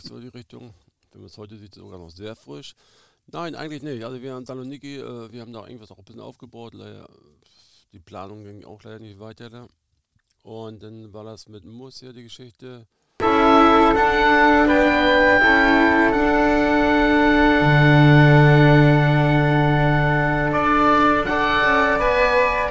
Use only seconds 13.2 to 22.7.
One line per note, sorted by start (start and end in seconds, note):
13.20 13.93 C#4
13.20 13.93 E4
13.20 14.67 A4
13.20 13.94 E5
13.93 14.66 D4
13.93 15.40 D4
13.93 14.68 F#5
14.67 15.40 B3
14.67 15.40 B4
14.67 16.12 G5
15.40 16.15 C#4
15.40 16.13 E4
15.40 21.27 A4
16.12 21.25 D4
16.12 17.61 D4
16.12 20.51 F#5
17.61 20.52 D3
20.52 21.62 D4
20.52 21.25 D5
21.25 21.99 A4
21.25 22.70 D5
21.25 21.98 F#5
21.62 21.98 C#4
21.98 22.70 B3
21.98 22.70 B4
21.98 22.70 G#5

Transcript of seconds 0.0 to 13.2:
so die Richtung. Wenn man es heute sieht, sogar noch sehr frisch. Nein, eigentlich nicht. Also wir in Saloniki, äh, wir haben da irgendwas auch ein bisschen aufgebaut. Leider, die Planung ging auch leider nicht weiter da. Und dann war das mit Murcia die Geschichte.